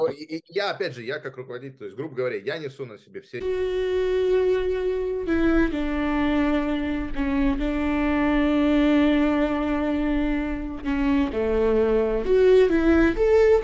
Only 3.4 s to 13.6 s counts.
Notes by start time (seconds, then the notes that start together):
3.40 F#4
5.26 E4
5.72 D4
7.15 C#4
7.59 D4
10.84 C#4
11.32 A3
12.25 F#4
12.69 E4
13.15 A4